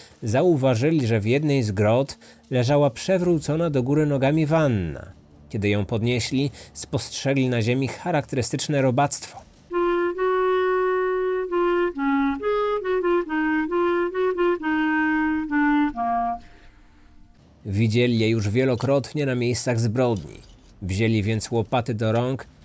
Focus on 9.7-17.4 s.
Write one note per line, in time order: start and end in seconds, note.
9.70 10.14 F4
10.14 11.48 F#4
11.48 11.92 F4
11.93 12.37 C#4
12.39 12.81 G#4
12.81 13.01 F#4
13.01 13.23 F4
13.25 13.67 D#4
13.67 14.11 F4
14.11 14.33 F#4
14.34 14.57 F4
14.59 15.47 D#4
15.47 15.91 D4
15.93 16.37 A#3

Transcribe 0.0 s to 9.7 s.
zauważyli, że w jednej z grot leżała przewrócona do góry nogami wanna. Kiedy ją podnieśli, spostrzegli na ziemi charakterystyczne robactwo.